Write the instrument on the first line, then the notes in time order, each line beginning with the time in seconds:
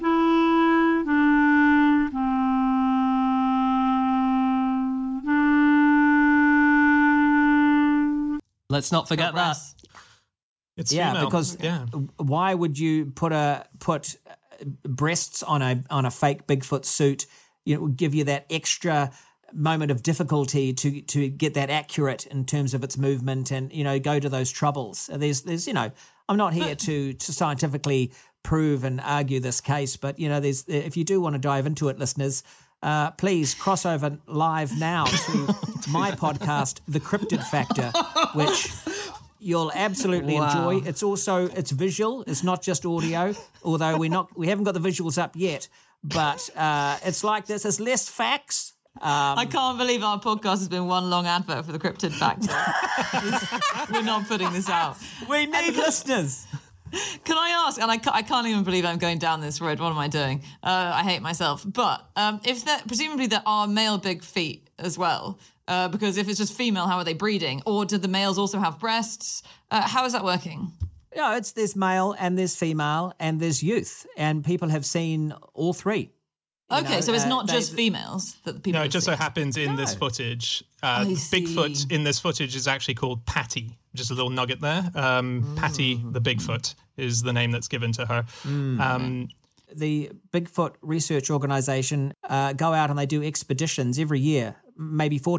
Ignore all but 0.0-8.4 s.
clarinet
0.00 E4
1.04 D4
2.11 C4
5.23 D4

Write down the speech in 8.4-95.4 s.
Let's not forget that. Progress. It's Yeah, female. because yeah. why would you put a put uh, breasts on a on a fake Bigfoot suit? You know, give you that extra moment of difficulty to to get that accurate in terms of its movement and you know go to those troubles. There's there's you know I'm not here to to scientifically prove and argue this case, but you know there's if you do want to dive into it, listeners. Uh, please cross over live now to my podcast, The Cryptid Factor, which you'll absolutely Wow. enjoy. It's also it's visual. It's not just audio. Although we're not we haven't got the visuals up yet, but uh, it's like this. There's less facts. I can't believe our podcast has been one long advert for the Cryptid Factor. We're not putting this out. We need listeners. Can I ask? And I, I can't even believe I'm going down this road. What am I doing? Uh, I hate myself. But um, if there, presumably there are male big feet as well, uh, because if it's just female, how are they breeding? Or do the males also have breasts? Uh, how is that working? No, it's there's male and there's female and there's youth, and people have seen all three. You Okay, know, so it's uh, not they- just females that the people. No, it have just so happens in this footage, uh, Bigfoot in this footage is actually called Patty. Just a little nugget there. Um, Patty Mm. the Bigfoot is the name that's given to her. Um, the Bigfoot Research Organization uh, go out and they do expeditions every year, maybe four